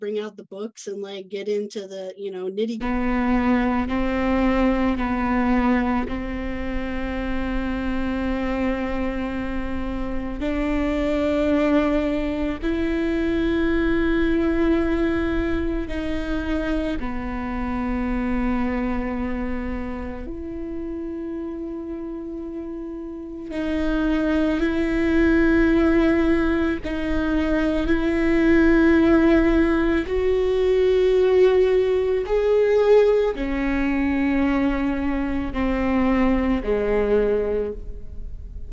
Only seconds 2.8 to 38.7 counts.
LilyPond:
\new Staff \with { instrumentName = "viola" } { \time 4/4 \tempo 4 = 55 b4 c'4 b4 c'4~ | c'2. d'4~ | d'4 e'2. | dis'4 b2. |
e'2. dis'4 | e'2 dis'4 e'4~ | e'4 fis'2 gis'4 | cis'2 c'4 gis4 | }